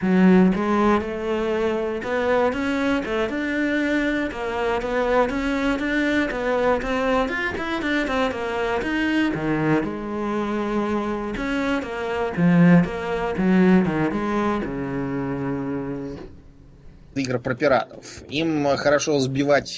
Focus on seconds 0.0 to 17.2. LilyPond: \new Staff \with { instrumentName = "cello" } { \time 4/4 \tempo 4 = 119 fis4 gis4 a2 | b4 cis'4 a8 d'4.~ | d'8 ais4 b4 cis'4 d'8~ | d'8 b4 c'4 f'8 e'8 d'8 |
c'8 ais4 dis'4 dis4 gis8~ | gis2~ gis8 cis'4 ais8~ | ais8 f4 ais4 fis4 dis8 | gis4 cis2. | }